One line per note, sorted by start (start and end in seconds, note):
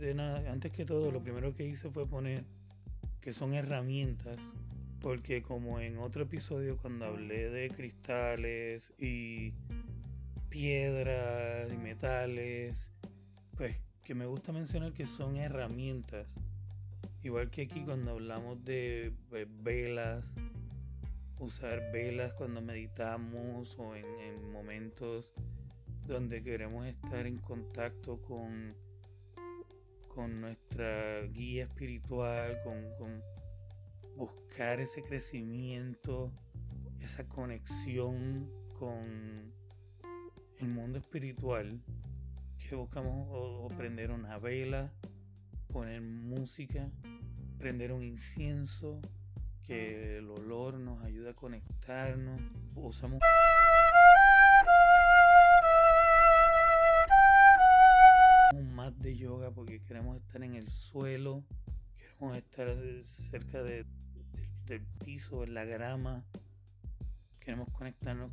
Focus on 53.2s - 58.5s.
53.21 53.92 E5
53.92 54.15 F5
54.15 54.63 G5
54.66 55.61 F5
55.61 57.06 E5
57.09 57.56 G5
57.56 58.51 F#5